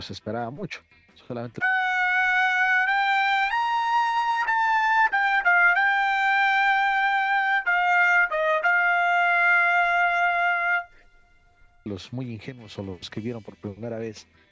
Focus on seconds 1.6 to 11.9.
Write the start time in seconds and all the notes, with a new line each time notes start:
1.60 F#5
2.87 G5
3.50 A#5
4.46 A5
5.11 G5
5.44 F5
5.75 G5
7.65 F5
8.30 D#5
8.63 F5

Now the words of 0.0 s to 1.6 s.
se esperaba mucho solamente